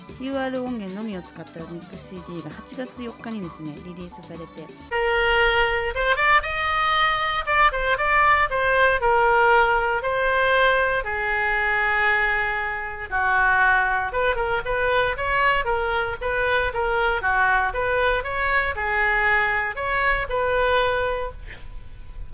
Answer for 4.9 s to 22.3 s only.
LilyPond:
\new Staff \with { instrumentName = "oboe" } { \time 4/4 \tempo 4 = 117 ais'2 c''8 d''8 dis''4~ | dis''4 d''8 c''8 d''4 c''4 | ais'2 c''2 | gis'1 |
fis'2 b'8 ais'8 b'4 | cis''4 ais'4 b'4 ais'4 | fis'4 b'4 cis''4 gis'4~ | gis'4 cis''4 b'2 | }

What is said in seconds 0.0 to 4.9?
UR 音源のみを使ったミックス CD が8月4日にですねリリースされて、